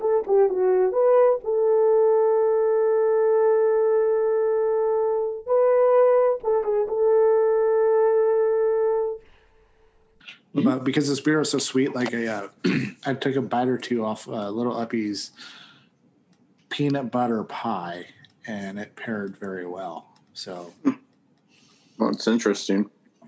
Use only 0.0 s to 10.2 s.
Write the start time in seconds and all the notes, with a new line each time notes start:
0.00 A4
0.27 G4
0.49 F#4
0.92 B4
1.44 A4
5.46 B4
6.43 A4
6.63 G#4
6.88 A4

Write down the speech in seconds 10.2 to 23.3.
but because this beer is so sweet, like I, uh, I took a bite or two off uh, Little Uppy's peanut butter pie, and it paired very well. So Well, it's interesting.